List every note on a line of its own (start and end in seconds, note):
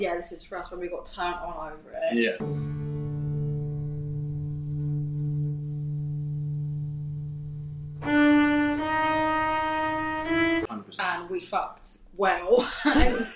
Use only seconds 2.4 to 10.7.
2.40 8.02 D3
8.05 8.78 D4
8.78 10.25 D#4
10.25 10.63 E4